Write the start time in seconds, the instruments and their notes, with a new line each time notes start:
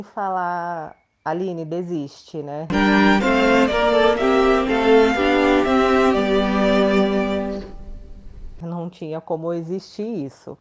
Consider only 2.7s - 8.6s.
2.70 cello G3, viola D4, violin A#4 G5
3.20 cello A3, viola C4, violin C5 F5
3.67 cello A#3, viola A#3, violin A#4 D5
3.92 violin A4
4.16 viola C4, violin G4 E5
4.67 cello A3, violin A4 F5
5.15 cello B3, viola D4, violin G4
5.64 cello C4, viola C4, violin E5
6.13 cello G3, viola B3, violin D5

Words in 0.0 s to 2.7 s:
falar Aline, desiste, né?